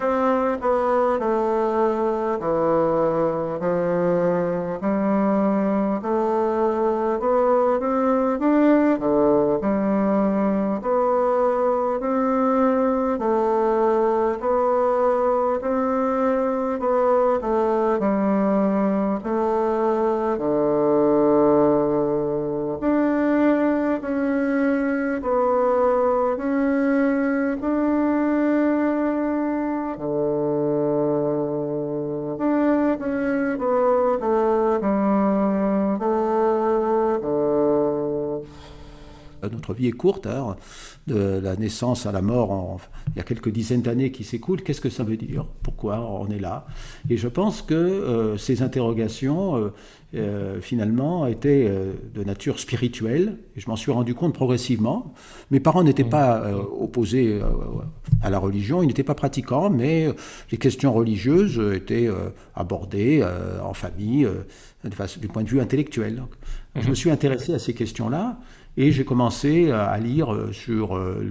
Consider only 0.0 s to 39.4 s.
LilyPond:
\new Staff \with { instrumentName = "bassoon" } { \time 4/4 \tempo 4 = 50 c'8 b8 a4 e4 f4 | g4 a4 b8 c'8 d'8 d8 | g4 b4 c'4 a4 | b4 c'4 b8 a8 g4 |
a4 d2 d'4 | cis'4 b4 cis'4 d'4~ | d'4 d2 d'8 cis'8 | b8 a8 g4 a4 d4 | }